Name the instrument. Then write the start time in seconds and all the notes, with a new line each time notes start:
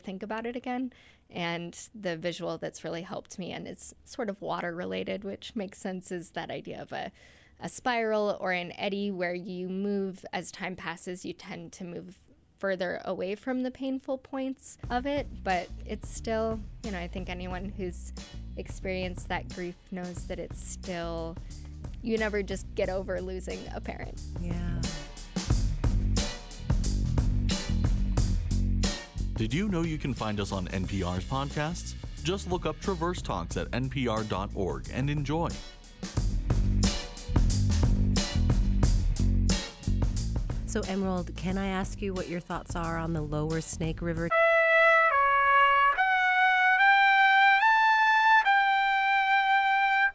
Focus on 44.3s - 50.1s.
trumpet
44.30 E5
45.10 C#5
45.97 F#5
46.78 G5
47.60 A5
48.44 G5